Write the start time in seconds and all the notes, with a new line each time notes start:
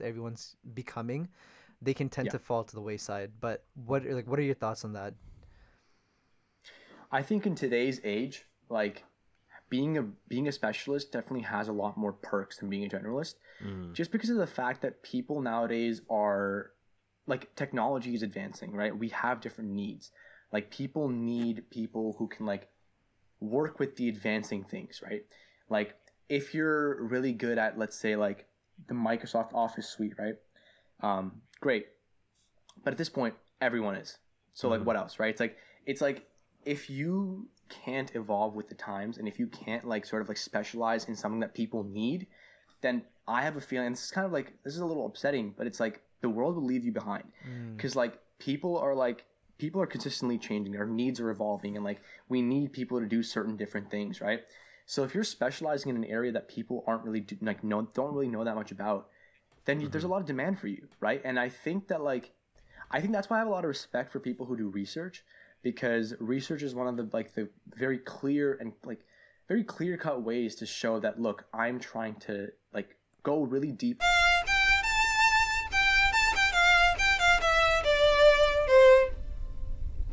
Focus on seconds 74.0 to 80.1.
74.00 F5
74.47 G5
74.83 A5
75.72 G5
76.12 A5
76.35 G5
76.52 F5
76.98 G5
77.19 F5
77.41 E5
77.84 D5
78.67 C5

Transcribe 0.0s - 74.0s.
everyone's becoming they can tend Yeah. to fall to the wayside but what like what are your thoughts on that I think in today's age, like being a being a specialist definitely has a lot more perks than being a generalist. Just because of the fact that people nowadays are like technology is advancing, right? We have different needs. Like people need people who can like work with the advancing things, right? Like if you're really good at let's say like the Microsoft Office suite, right? Um, great. But at this point, everyone is. So like mm-hmm. what else, right? It's like it's like if you can't evolve with the times and if you can't like sort of like specialize in something that people need, then I have a feeling this is kind of like this is a little upsetting, but it's like the world will leave you behind. Mm. Cuz like people are like people are consistently changing, our needs are evolving and like we need people to do certain different things, right? So if you're specializing in an area that people aren't really do, like know don't really know that much about, then you, there's mm-hmm. a lot of demand for you, right? And I think that like I think that's why I have a lot of respect for people who do research because research is one of the like the very clear and like very clear cut ways to show that look, I'm trying to like go really deep